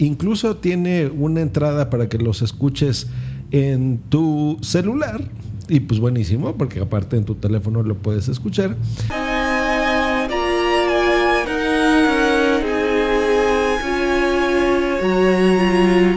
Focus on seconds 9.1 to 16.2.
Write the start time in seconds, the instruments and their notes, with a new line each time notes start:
9.10 cello C4, viola D#4, violin D#5 G#5
10.28 cello A#3, viola F4, violin D5 A#5
10.87 violin G#5
11.44 viola D#4, cello D#4, violin A#4 F#5
12.06 cello C#4
12.61 cello C4, violin G#4 G#5
13.81 cello C#4, viola F4, violin C#5
14.98 cello F#3, viola F#4, violin A#5
15.57 viola F4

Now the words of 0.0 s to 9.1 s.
Incluso tiene una entrada para que los escuches en tu celular. Y pues buenísimo, porque aparte en tu teléfono lo puedes escuchar.